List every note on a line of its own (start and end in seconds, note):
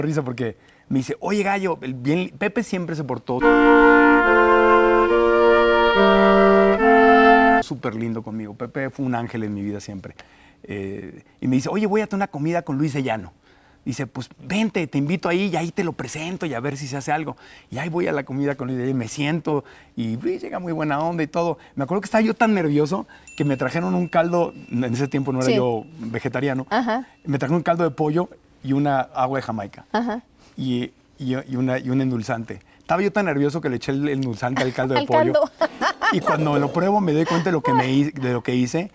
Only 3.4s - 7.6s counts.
3.40 4.23 A#3
3.40 4.22 D4
3.40 5.08 F4
3.40 4.23 A#4
4.22 5.07 A3
4.22 5.91 F4
4.22 5.09 C5
5.07 5.92 A#3
5.07 6.77 A#4
5.07 5.94 D5
5.94 6.77 G3
5.94 6.77 G4
5.94 6.80 E5
6.77 7.61 A3
6.77 7.62 C4
6.77 7.61 A4
6.77 7.62 F5